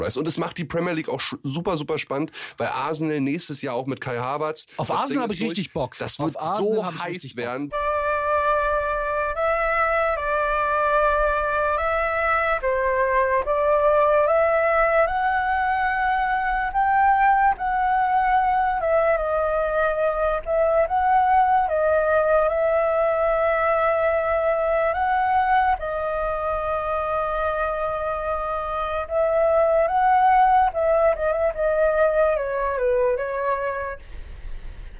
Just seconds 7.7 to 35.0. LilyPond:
\new Staff \with { instrumentName = "flute" } { \time 4/4 \tempo 4 = 73 d''2 e''4 d''4~ | d''4 e''4 c''4 d''4 | e''4 fis''2 g''4 | fis''4. e''8 dis''4. e''8 |
fis''4 dis''4 e''2~ | e''4 fis''4 dis''2~ | dis''2 e''4 fis''4 | e''8 dis''16 e''16 dis''4 cis''8 b'8 cis''4 | }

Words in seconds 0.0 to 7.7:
Rice. Und es macht die Premier League auch super, super spannend, weil Arsenal nächstes Jahr auch mit Kai Havertz. Auf Arsenal habe ich durch. richtig Bock. Das wird so heiß werden.